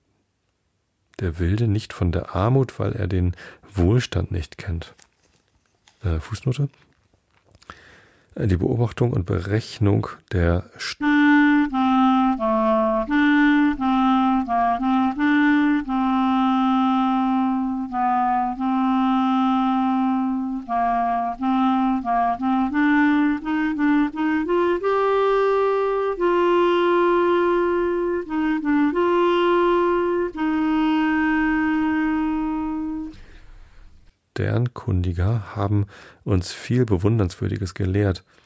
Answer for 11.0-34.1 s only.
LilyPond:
\new Staff \with { instrumentName = "clarinet" } { \time 4/4 \tempo 4 = 87 d'4 c'4 a4 d'4 | c'4 ais8 c'8 d'4 c'4~ | c'2 b4 c'4~ | c'2 ais4 c'4 |
ais8 c'8 d'4 dis'8 d'8 dis'8 f'8 | g'2 f'2~ | f'4 dis'8 d'8 f'2 | dis'1 | }